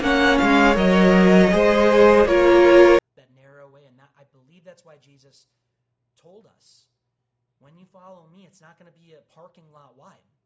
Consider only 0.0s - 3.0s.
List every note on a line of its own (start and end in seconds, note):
0.00 0.38 A#3
0.00 0.74 C#4
0.00 1.53 C#5
0.00 0.38 F#5
0.38 0.76 G#3
0.38 0.75 F5
0.74 1.51 F#3
0.74 1.49 A#4
0.74 2.26 D#5
1.51 2.25 G#3
1.51 2.26 G#4
1.51 2.27 C5
2.25 2.99 A#3
2.25 2.99 F4
2.25 2.99 A#4
2.25 2.99 C#5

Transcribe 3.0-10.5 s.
that narrow way. And that, I believe that's why Jesus told us when you follow me, it's not going to be a parking lot wide.